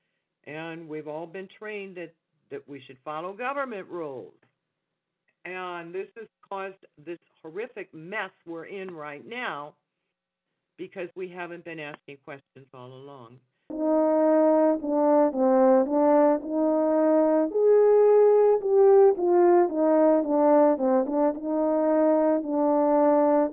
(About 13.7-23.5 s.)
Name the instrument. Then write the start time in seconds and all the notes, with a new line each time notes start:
horn
13.70 D#4
14.81 D4
15.32 C4
15.85 D4
16.42 D#4
17.51 G#4
18.60 G4
19.17 F4
19.69 D#4
20.23 D4
20.78 C4
21.06 D4
21.34 D#4
22.43 D4